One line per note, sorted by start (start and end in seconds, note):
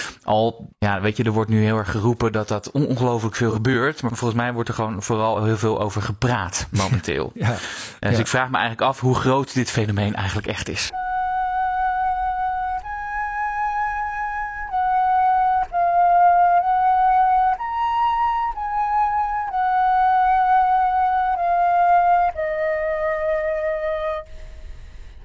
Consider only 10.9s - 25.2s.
10.90 12.80 F#5
12.83 14.69 G#5
14.69 15.64 F#5
15.71 16.59 F5
16.59 17.55 F#5
17.58 18.53 A#5
18.55 19.49 G#5
19.49 21.36 F#5
21.36 22.31 F5
22.34 24.25 D#5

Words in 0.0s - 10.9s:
Al, ja, weet je, er wordt nu heel erg geroepen dat dat on- ongelooflijk veel gebeurt. Maar volgens mij wordt er gewoon vooral heel veel over gepraat momenteel. Ja. En dus Ja. ik vraag me eigenlijk af hoe groot dit fenomeen eigenlijk echt is.